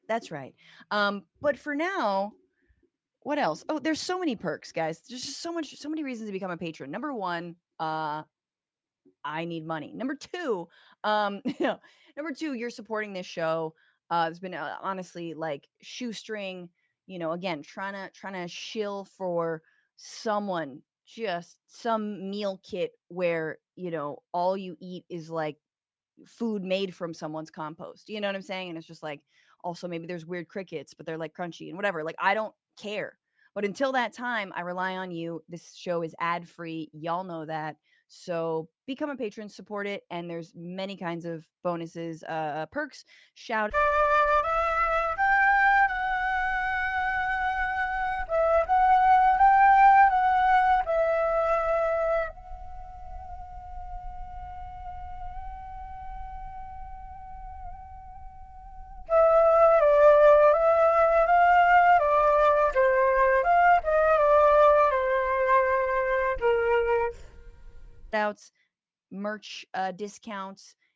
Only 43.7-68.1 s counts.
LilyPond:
\new Staff \with { instrumentName = "flute" } { \time 4/4 \tempo 4 = 82 d''4 e''4 g''4 fis''4~ | fis''2~ fis''16 e''8 fis''4 g''16~ | g''8. fis''4 e''2 fis''16~ | fis''1~ |
fis''1~ | fis''4 e''4 d''4 e''4 | f''4 d''4 c''4 f''8 dis''8 | d''4 c''2 ais'4 | }